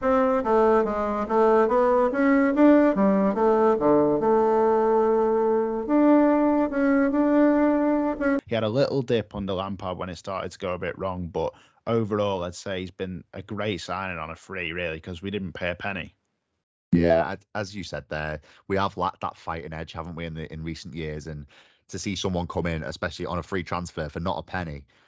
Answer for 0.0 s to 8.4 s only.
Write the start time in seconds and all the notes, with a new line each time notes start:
0.01 C4
0.43 A3
0.84 G#3
1.28 A3
1.68 B3
2.12 C#4
2.55 D4
2.95 G3
3.34 A3
3.79 D3
4.20 A3
5.86 D4
6.70 C#4
7.11 D4
8.19 C#4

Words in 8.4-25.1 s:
He had a little dip under Lampard when it started to go a bit wrong, but overall, I'd say he's been a great signing on a free, really, because we didn't pay a penny. Yeah, as you said there, we have lacked that fighting edge, haven't we, in the in recent years? And to see someone come in, especially on a free transfer for not a penny,